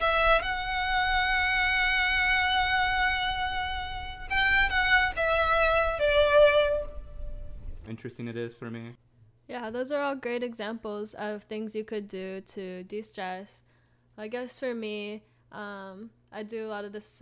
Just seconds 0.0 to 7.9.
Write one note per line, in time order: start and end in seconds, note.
0.00 0.42 E5
0.42 4.27 F#5
4.30 4.69 G5
4.69 5.12 F#5
5.16 5.99 E5
5.99 6.84 D5